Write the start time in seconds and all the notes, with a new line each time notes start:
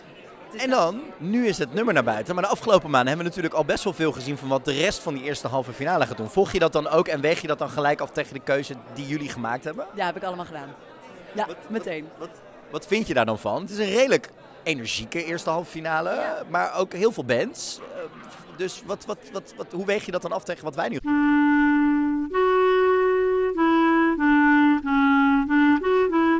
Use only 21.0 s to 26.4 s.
21.04 D4
22.30 F#4
23.54 E4
24.16 D4
24.82 C#4
25.47 D4
25.80 F#4
26.09 E4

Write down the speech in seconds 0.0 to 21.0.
En dan, nu is het nummer naar buiten. Maar de afgelopen maanden hebben we natuurlijk al best wel veel gezien van wat de rest van die eerste halve finale gaat doen. Volg je dat dan ook en weeg je dat dan gelijk af tegen de keuze die jullie gemaakt hebben? Ja, heb ik allemaal gedaan. Ja, meteen. Wat vind je daar dan van? Het is een redelijk energieke eerste halve finale, maar ook heel veel bands. Eh, Dus wat, wat, wat, wat, hoe weeg je dat dan af tegen wat wij nu